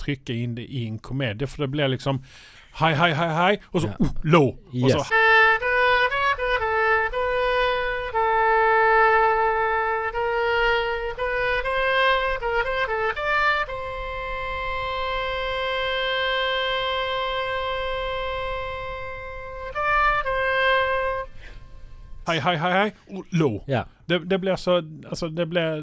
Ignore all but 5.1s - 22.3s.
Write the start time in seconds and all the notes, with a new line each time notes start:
5.10 A4
5.60 B4
6.10 C#5
6.38 B4
6.59 A4
7.12 B4
8.13 A4
10.13 A#4
11.17 B4
11.63 C5
12.41 A#4
12.64 C5
12.87 A4
13.15 D5
13.67 C5
19.74 D5
20.24 C5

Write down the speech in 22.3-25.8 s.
hei, hei, hei, hei, oh, low. Ja. Det, det ble så Altså, det ble